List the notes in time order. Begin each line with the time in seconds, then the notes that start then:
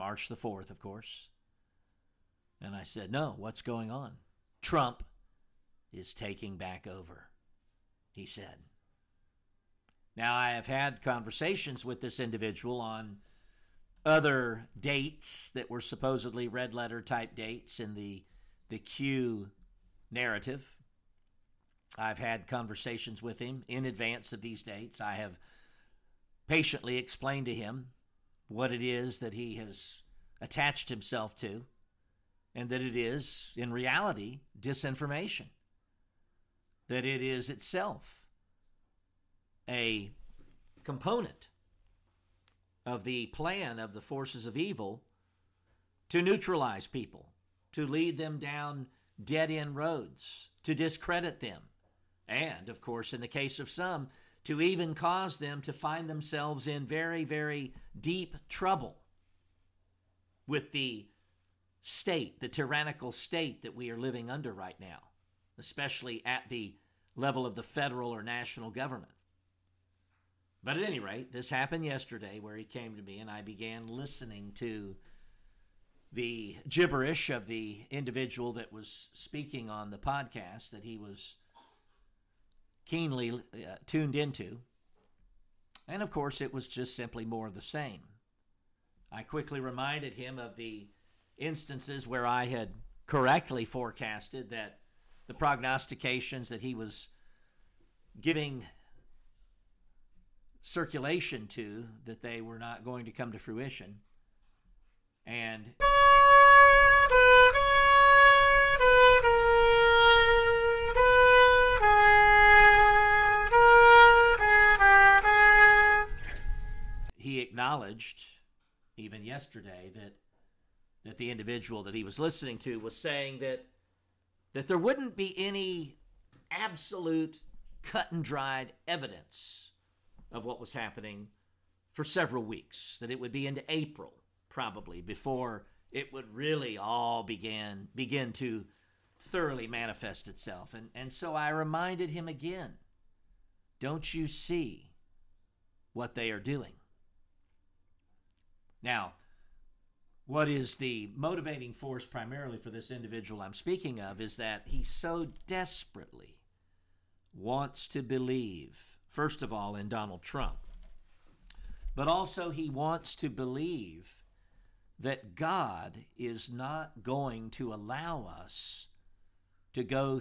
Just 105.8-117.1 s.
105.80 C#5
107.10 B4
107.53 C#5
108.79 B4
109.22 A#4
110.95 B4
111.80 G#4
113.51 A#4
114.38 G#4
114.78 G4
115.23 G#4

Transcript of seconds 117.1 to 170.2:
he acknowledged even yesterday that that the individual that he was listening to was saying that that there wouldn't be any absolute cut and dried evidence of what was happening for several weeks, that it would be into April probably before it would really all begin begin to thoroughly manifest itself. And and so I reminded him again, don't you see what they are doing? Now, what is the motivating force primarily for this individual I'm speaking of is that he so desperately wants to believe, first of all, in Donald Trump, but also he wants to believe that God is not going to allow us to go